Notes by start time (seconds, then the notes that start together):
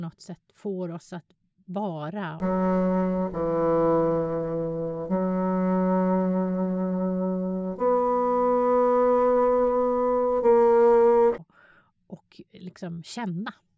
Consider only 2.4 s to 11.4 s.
2.40 F#3
3.32 E3
5.09 F#3
7.77 B3
10.42 A#3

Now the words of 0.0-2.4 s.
något sätt får oss att vara